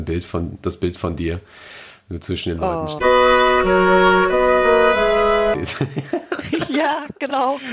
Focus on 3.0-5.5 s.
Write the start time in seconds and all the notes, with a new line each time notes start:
3.00 B3 F#4 B4 D#5
3.63 F#3 A#4 C#5
4.28 B3 B4 D#5
4.63 A#3
4.94 G#3 G#4 E5